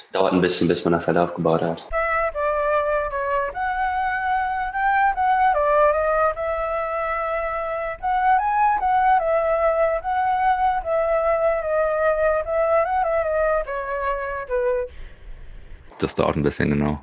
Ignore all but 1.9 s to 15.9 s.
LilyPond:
\new Staff \with { instrumentName = "flute" } { \time 4/4 \tempo 4 = 148 e''4 d''2 cis''4 | fis''2. g''4 | fis''4 d''4 dis''4 e''4~ | e''2. fis''4 |
gis''4 fis''4 e''2 | fis''2 e''2 | dis''2 e''4 fis''8 e''8 | dis''4 cis''2 b'4 | }